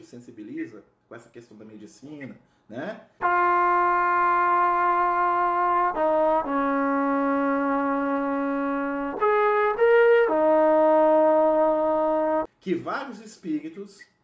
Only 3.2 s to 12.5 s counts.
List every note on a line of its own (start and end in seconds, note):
3.22 5.94 F4
5.94 6.44 D#4
6.44 9.17 C#4
9.20 9.75 G#4
9.77 10.28 A#4
10.28 12.46 D#4